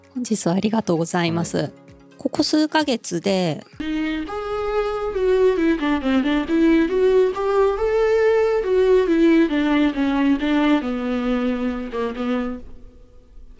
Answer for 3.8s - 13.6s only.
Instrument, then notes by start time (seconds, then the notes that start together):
viola
3.80 D#4
4.27 G#4
5.15 F#4
5.57 E4
5.79 D4
6.01 C4
6.23 D4
6.48 E4
6.88 F#4
7.34 G4
7.77 A4
8.63 F#4
9.07 E4
9.49 D4
9.94 C#4
10.40 D4
10.81 B3
11.92 A#3
12.15 B3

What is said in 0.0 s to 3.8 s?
本日はありがとうございます、ここ数ヶ月で、